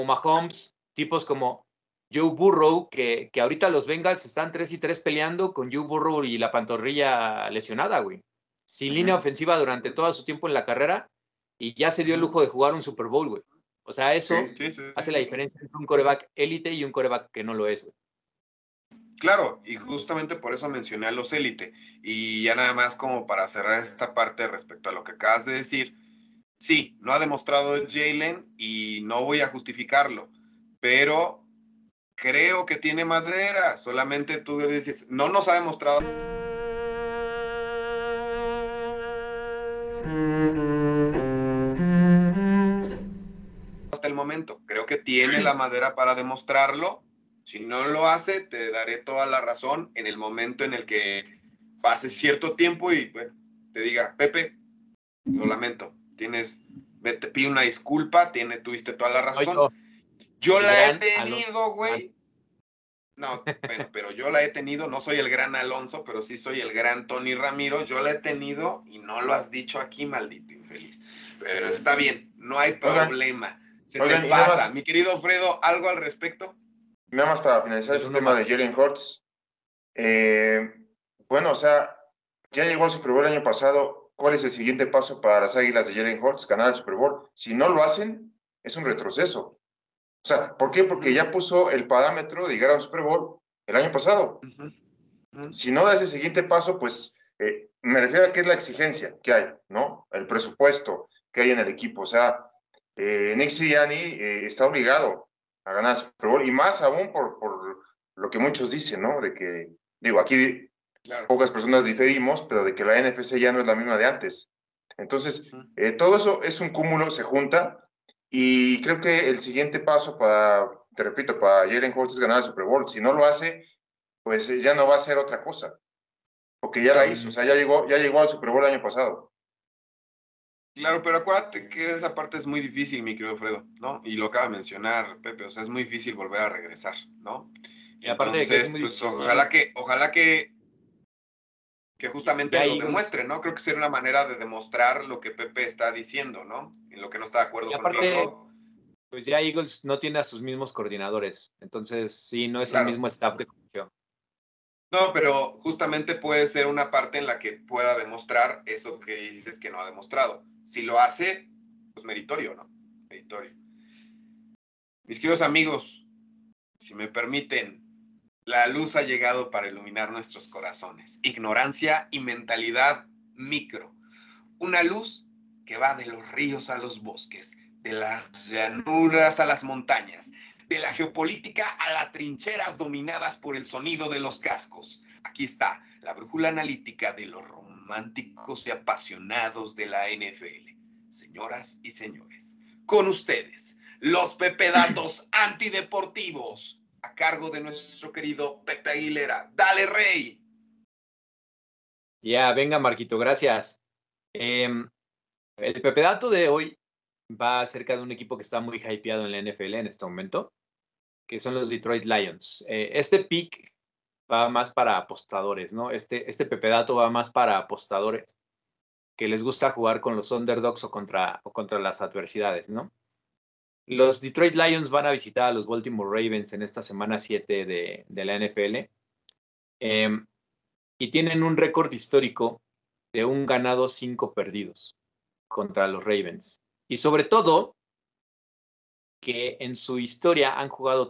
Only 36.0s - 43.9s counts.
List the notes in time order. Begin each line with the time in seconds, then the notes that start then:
36.00 A#3
40.04 D#3
40.56 D3
41.17 C3
41.77 F3
42.33 G3